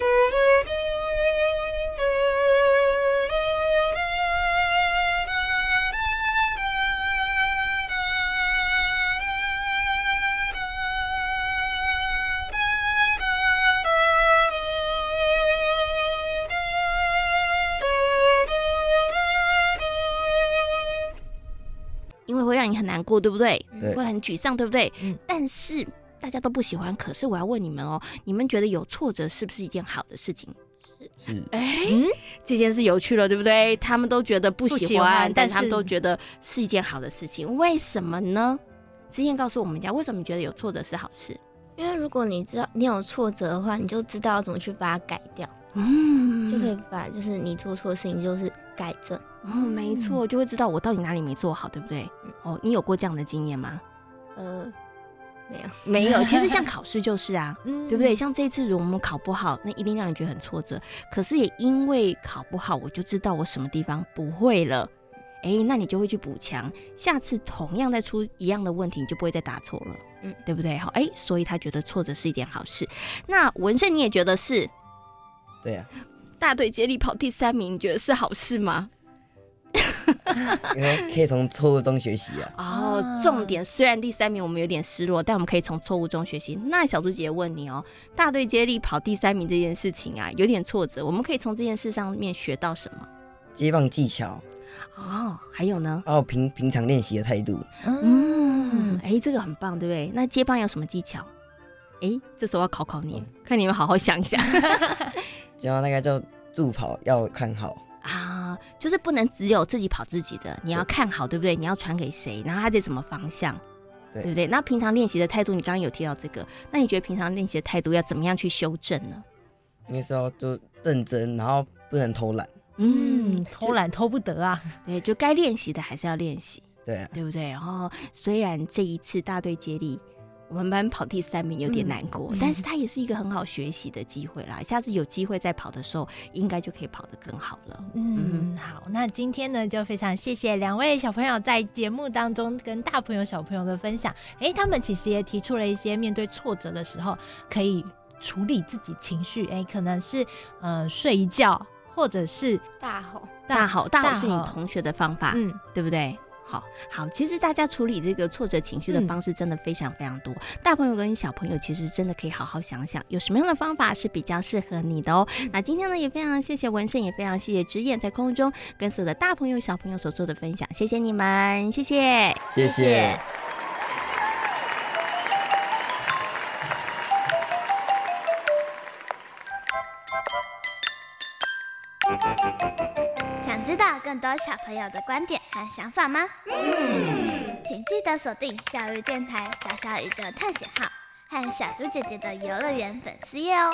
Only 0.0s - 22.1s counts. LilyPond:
\new Staff \with { instrumentName = "violin" } { \time 4/4 \tempo 4 = 91 b'8 cis''8 dis''2 cis''4~ | cis''4 dis''4 f''2 | fis''4 a''4 g''2 | fis''2 g''2 |
fis''2. gis''4 | fis''4 e''4 dis''2~ | dis''4 f''2 cis''4 | dis''4 f''4 dis''2 | }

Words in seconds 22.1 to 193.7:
因为会让你很难过，对不对？对会很沮丧，对不对？嗯但是大家都不喜欢，可是我要问你们哦，你们觉得有挫折是不是一件好的事情？是哎、嗯这件事有趣了，对不对？他们都觉得不不喜欢，喜欢但但他们都觉得是一件好的事情，为什么呢？之前告诉我们家，为什么你觉得有挫折是好事？因为如果你知道你有挫折的话，你就知道怎么去把它改掉，嗯就可以把就是你做错的事情就是改正。哦，没错，就会知道我到底哪里没做好，对不对？哦，你有过这样的经验吗？呃，没有， 没有， 其实像考试就是啊，嗯对不对？？像这一次如果我们考不好，那一定让你觉得很挫折。可是也因为考不好，我就知道我什么地方不会了。哎，那你就会去补强，下次同样再出一样的问题，你就不会再答错了，嗯嗯，对不对？好，哎，所以他觉得挫折是一件好事。那文胜你也觉得是对啊，大队接力跑第三名，你觉得是好事吗？因为可以从错误中学习啊。哦啊，重点虽然第三名我们有点失落，但我们可以从错误中学习。那小猪姐姐问你哦，大队接力跑第三名这件事情啊，有点挫折，我们可以从这件事上面学到什么？接棒技巧，哦，还有呢？哦平平常练习的态度，嗯，哎，这个很棒，对不对？那接棒有什么技巧？哎，这时候要考考你，看你们好好想一想然后大概就助跑要看好，啊，就是不能只有自己跑自己的，你要看好，对不对？你要传给谁，然后他在什么方向，对对不对？那平常练习的态度，你刚刚有提到这个，那你觉得平常练习的态度要怎么样去修正呢？那时候就认真，然后不能偷懒。嗯，偷懒偷不得啊。对，就该练习的还是要练习，对啊，对不对？然后虽然这一次大队接力我们班跑第三名有点难过，但是他也是一个很好学习的机会啦。下次有机会再跑的时候，应该就可以跑得更好了。嗯，好，那今天呢，就非常谢谢两位小朋友在节目当中跟大朋友小朋友的分享。诶，他们其实也提出了一些面对挫折的时候可以处理自己情绪，诶，可能是呃睡一觉，或者是大吼，大吼大吼是你同学的方法，嗯，对不对？好好，其实大家处理这个挫折情绪的嗯方式真的非常非常多。大朋友跟小朋友其实真的可以好好想想，有什么样的方法是比较适合你的哦。那今天呢，也非常谢谢文胜，也非常谢谢之燕在空中跟所有的大朋友小朋友所做的分享，谢谢你们，谢谢。谢谢小朋友的观点和想法吗？请记得锁定教育电台《小小宇宙探险号》和小猪姐姐的游乐园粉丝页哦。